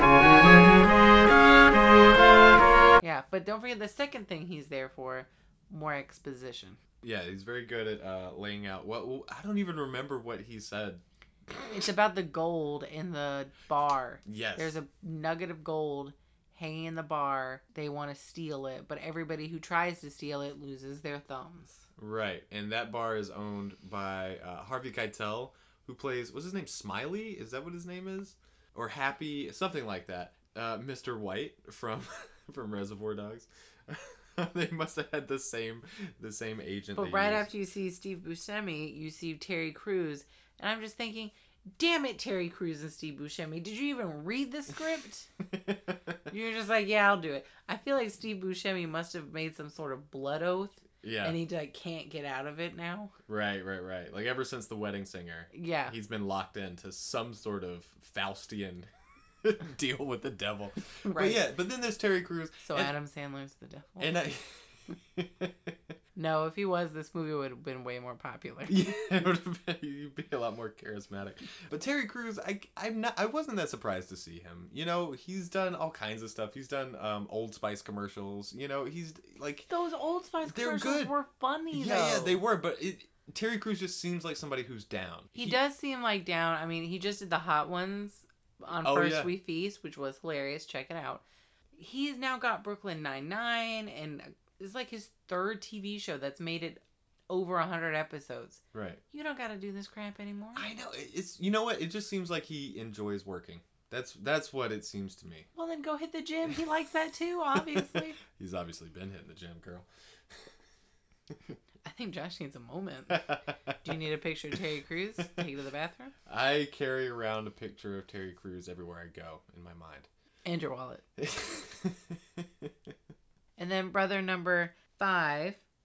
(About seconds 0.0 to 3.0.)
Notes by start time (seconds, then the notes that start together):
0.00 C#3 F4 C#5 G#5
0.21 D#3 F#4
0.43 F3 G#4
0.65 F#3
0.84 G#3 C5 D#5
1.28 C#4 C#5 F5
1.72 G#3 C5 D#5
2.15 A3 F4 F5
2.58 A#3 A#4 C#5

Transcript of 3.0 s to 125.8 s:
Yeah, but don't forget the second thing he's there for: more exposition. Yeah. He's very good at uh, laying out what I don't even remember what he said. It's about the gold in the bar. Yes. There's a nugget of gold hanging in the bar. They want to steal it, but everybody who tries to steal it loses their thumbs. Right, and that bar is owned by uh, Harvey Keitel, who plays what's his name? Smiley? Is that what his name is? Or Happy? Something like that. Uh, Mr. White from from Reservoir Dogs. they must have had the same the same agent. But right used. after you see Steve Buscemi, you see Terry Crews, and I'm just thinking, damn it, Terry Crews and Steve Buscemi, did you even read the script? You're just like, yeah, I'll do it. I feel like Steve Buscemi must have made some sort of blood oath, yeah, and he like can't get out of it now. right, right, right. Like ever since the Wedding Singer, Yeah, he's been locked into some sort of Faustian deal with the devil. But Right. yeah, but then there's Terry Crews. so and, Adam Sandler's the devil. and I. no, if he was, this movie would have been way more popular. Yeah, it would have been, you'd be a lot more charismatic. But Terry Crews, I, I'm not, I wasn't that surprised to see him. You know, he's done all kinds of stuff. He's done um, Old Spice commercials. You know, he's like, Those Old Spice commercials good. were funny yeah, though. yeah, they were. But it, Terry Crews just seems like somebody who's down. He, does seem like down. I mean, he just did the hot ones on Oh, First yeah. We Feast, which was hilarious. Check it out. He's now got Brooklyn Nine Nine, and it's like his third TV show that's made it over a hundred episodes. Right. You don't got to do this crap anymore. I know. It's you know what? It just seems like he enjoys working. That's that's what it seems to me. well, then go hit the gym. He likes that too, obviously. He's obviously been hitting the gym, girl. I think Josh needs a moment. Do you need a picture of Terry Crews? Take you to the bathroom I carry around a picture of Terry Crews everywhere I go in my mind. and your wallet. And then brother number five,